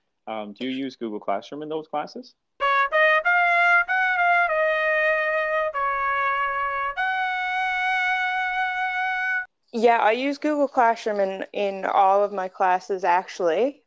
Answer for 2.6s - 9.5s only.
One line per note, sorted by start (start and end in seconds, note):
2.60 2.90 C#5
2.91 3.22 D#5
3.24 3.86 F5
3.87 4.17 F#5
4.17 4.48 F5
4.48 5.73 D#5
5.73 6.96 C#5
6.96 9.46 F#5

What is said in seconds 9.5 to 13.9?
Yeah, I use Google Classroom in, in all of my classes actually.